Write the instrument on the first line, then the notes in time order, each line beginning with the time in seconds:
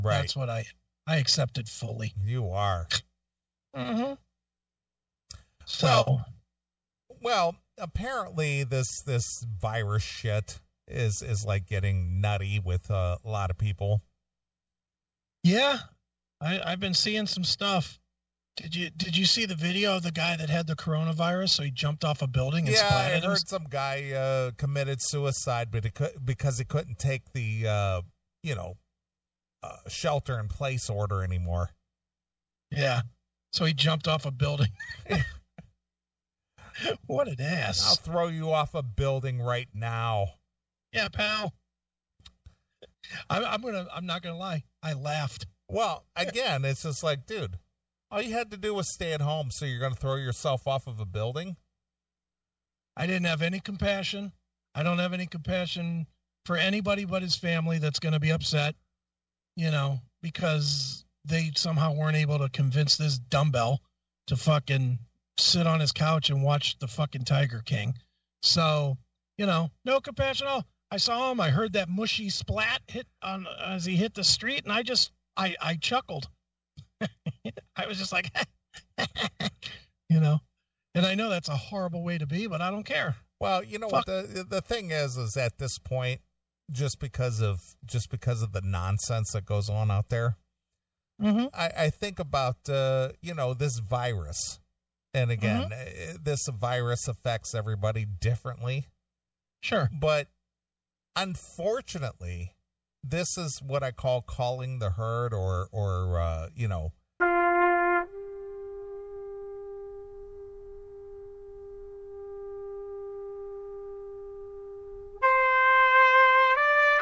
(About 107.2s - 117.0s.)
trumpet
107.20 F4
108.05 G4
115.21 C5
116.56 D5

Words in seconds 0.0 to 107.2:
Right. That's what I I accept it fully. You are. Mm-hmm. So well, well, apparently this this virus shit is is like getting nutty with uh, a lot of people. Yeah, I, I've been seeing some stuff. Did you did you see the video of the guy that had the coronavirus? So he jumped off a building. And yeah, I heard him? some guy uh, committed suicide, but it could, because he couldn't take the uh, you know uh, shelter in place order anymore. Yeah, so he jumped off a building. what an ass. I'll throw you off a building right now. Yeah, pal. I'm, I'm gonna. I'm not gonna lie. I laughed. Well, again, it's just like, dude, all you had to do was stay at home. So you're gonna throw yourself off of a building? I didn't have any compassion. I don't have any compassion for anybody but his family that's going to be upset, you know, because they somehow weren't able to convince this dumbbell to fucking sit on his couch and watch the fucking Tiger King. So, you know, no compassion. Oh, I saw him. I heard that mushy splat hit on as he hit the street, and I just I I chuckled. I was just like, you know, and I know that's a horrible way to be, but I don't care. Well, you know Fuck. what the the thing is is at this point, just because of just because of the nonsense that goes on out there, mm-hmm. I, I think about uh, you know this virus and again, mm-hmm. this virus affects everybody differently. Sure. But unfortunately, this is what I call calling the herd or or uh, you know,